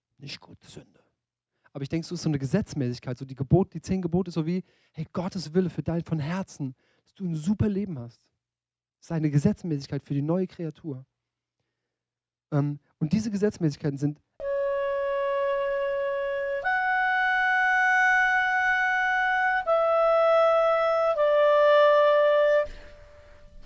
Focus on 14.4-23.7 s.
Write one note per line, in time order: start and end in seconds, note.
14.40 16.63 C#5
16.63 19.63 F#5
19.65 21.15 E5
21.15 22.65 D5